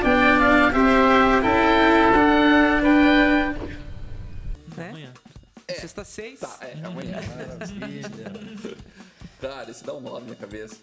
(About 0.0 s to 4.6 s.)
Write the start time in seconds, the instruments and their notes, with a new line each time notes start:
0.00 tuba B3, cello D4, oboe D5 G5
0.39 oboe F5
0.72 tuba C4, cello G4, oboe C5 E5
1.41 tuba C#4, cello E4, oboe A4 G5
2.12 tuba D4, cello D4, oboe F#5
2.82 oboe B4 G5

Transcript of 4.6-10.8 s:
né? Amanhã. Sexta seis. Tá, é, amanhã. Maravilha. Cara, isso dá um nó na minha cabeça.